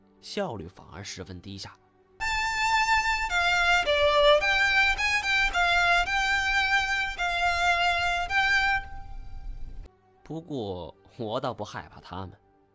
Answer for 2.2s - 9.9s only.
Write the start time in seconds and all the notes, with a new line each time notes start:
2.20 A5
3.29 F5
3.85 D5
4.40 G5
4.97 G#5
5.22 G5
5.53 F5
6.05 G5
7.17 F5
8.28 G5